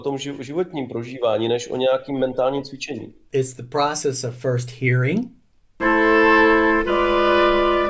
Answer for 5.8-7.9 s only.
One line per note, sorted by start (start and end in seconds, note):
5.80 6.84 A3
5.80 6.84 E4
5.80 6.85 A4
5.80 6.84 C5
6.84 7.89 G#3
6.84 7.89 F4
6.84 7.89 B4
6.84 7.89 D5